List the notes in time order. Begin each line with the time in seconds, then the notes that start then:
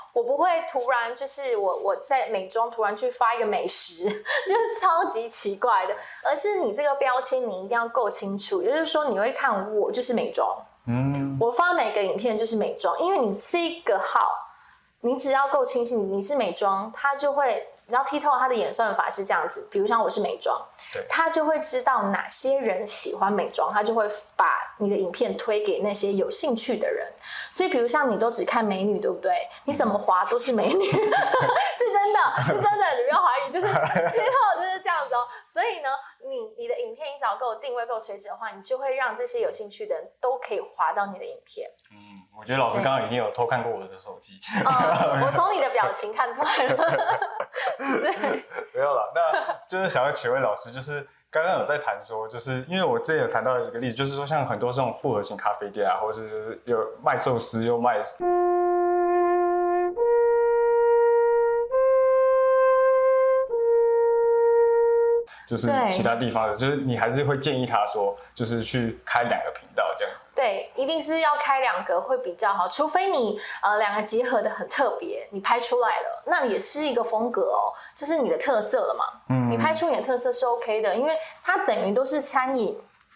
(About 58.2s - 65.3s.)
58.20 F4
59.96 A#4
61.70 C5
63.49 A#4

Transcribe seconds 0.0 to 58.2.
我不会突然就是我我在美妆突然去发一个美食， 就是超级奇怪的。而是你这个标签你一定要够清楚，也就是说你会看我就是美妆。嗯，我发每个影片就是美妆，因为你这个号，你只要够清晰，你是美妆，它就会。你知道 TikTok 它的演算法是这样子，比如像我是美妆，它就会知道哪些人喜欢美妆，它就会把你的影片推给那些有兴趣的人。所以，比如像你都只看美女，对不对？你怎么滑都是美女， 是真的，是真的，你不要怀疑，就是 TikTok 就是这样子哦。所以呢，你你的影片一只要够定位够垂直的话，你就会让这些有兴趣的人都可以滑到你的影片。嗯，我觉得老师刚刚已经有偷看过我的手机， 我从你的表情看出来了。对，没有了。那就是想要请问老师，就是刚刚有在谈说，就是因为我之前有谈到一个例子，就是说像很多这种复合型咖啡店啊，或者是就是有卖寿司又卖